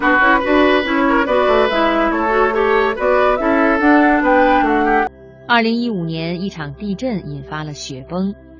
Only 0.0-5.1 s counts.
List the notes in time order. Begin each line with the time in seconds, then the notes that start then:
0.00 B3 D4 F#4 B4
0.20 C#4 E4
0.39 F#4 B4
0.45 D4
0.83 C#4 E4 C#5
1.08 A#4
1.26 B3 F#4 B4 D5
1.47 A3
1.69 G#3 E4 E5
2.11 A3 A4 C#5
2.28 F#4
2.53 G4 A4 C#5
2.95 B3 F#4 B4 D5
3.36 C#4 E4 A4 E5
3.79 D4 F#5
4.21 B3 B4 G5
4.61 A3 F#4 F#5
4.84 G4